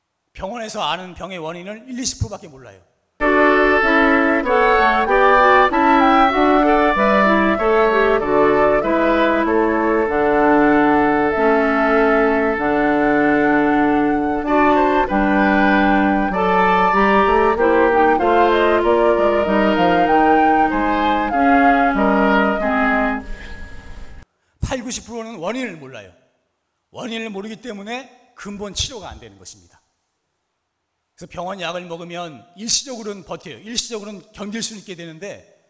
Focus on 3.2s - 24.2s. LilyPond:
<<
  \new Staff \with { instrumentName = "flute" } { \time 4/4 \tempo 4 = 96 d''4 e''4 fis''4 g''4 | a''8 g''8 fis''4 e''2 | d''4 e''4 cis''4 fis''4~ | fis''4 e''2 fis''4~ |
fis''2 a''4 g''4~ | g''4 a''4 ais''4 c''8 g''8 | f''8 dis''8 d''4 dis''8 f''8 g''4 | gis''4 f''4 dis''2 | }
  \new Staff \with { instrumentName = "oboe" } { \time 4/4 a'2 cis''4 d''4 | e''4. d''4. cis''4 | a'4 b'4 a'2~ | a'1~ |
a'2 d''8 c''8 b'4~ | b'4 d''2 g'4 | c''4 ais'2. | c''4 gis'4 ais'4 gis'4 | }
  \new Staff \with { instrumentName = "clarinet" } { \time 4/4 fis'4 e'4 a'4 g'8 fis'8 | e'4 fis'8 a'8 b'8 e'8 a'8 g'8 | fis'4 e'2 d'4~ | d'4 cis'2 d'4~ |
d'2 fis'4 d'4~ | d'4 a'4 g'4 e'8 dis'8 | f'2 dis'2~ | dis'4 cis'2 c'4 | }
  \new Staff \with { instrumentName = "bassoon" } { \time 4/4 d'4 cis'4 b8 a8 b4 | cis'4 d'4 g4 a4 | d4 gis4 a4 d4~ | d4 a2 d4~ |
d2 d'4 g4~ | g4 fis4 g8 a8 ais4 | a4 ais8 gis8 g8 f8 dis4 | gis4 cis'4 g4 gis4 | }
>>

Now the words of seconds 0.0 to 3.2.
병원에서 아는 병의 원인을 1, 20%밖에 몰라요.